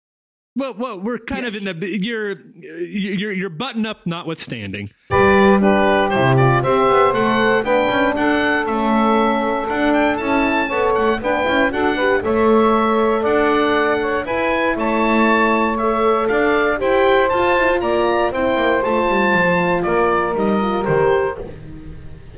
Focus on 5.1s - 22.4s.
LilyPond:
<<
  \new Staff \with { instrumentName = "oboe" } { \time 4/4 \tempo 4 = 118 d''4 b'4 c''8 d''8 e''4 | fis''4 g''4 fis''4 e''4~ | e''4 fis''8 g''8 a''4. fis''8 | g''4 fis''4 e''2 |
fis''2 gis''4 a''4~ | a''4 e''4 f''4 g''4 | a''4 ais''4 g''4 a''4~ | a''4 d''4 dis''4 c''4 | }
  \new Staff \with { instrumentName = "saxophone" } { \time 4/4 b'4 g'2 c''4~ | c''4 b'4 a'2~ | a'2. cis''4 | b'4 a'8 b'8 cis''2 |
d''4. cis''8 b'4 cis''4~ | cis''2 d''4 c''4~ | c''4 d''4 c''2~ | c''4 ais'2. | }
  \new Staff \with { instrumentName = "horn" } { \time 4/4 g'4 d'4 e'8 f'8 g'4 | a'4 d'2 cis'4~ | cis'4 d'4 e'4 a'4 | d'8 e'8 fis'8 g'8 a'2~ |
a'2 e'2~ | e'4 a'2 g'4 | f'8 e'16 f'4~ f'16 e'4 f'4~ | f'2 dis'8 f'8 g'4 | }
  \new Staff \with { instrumentName = "double bass" } { \time 4/4 g2 c4 c'8 b8 | a4 b8 cis'8 d'4 a4~ | a4 d'4 cis'4 b8 a8 | b8 cis'8 d'4 a2 |
d'2 e'4 a4~ | a2 d'4 e'4 | f'4 ais4 c'8 ais8 a8 g8 | f4 ais4 g4 dis4 | }
>>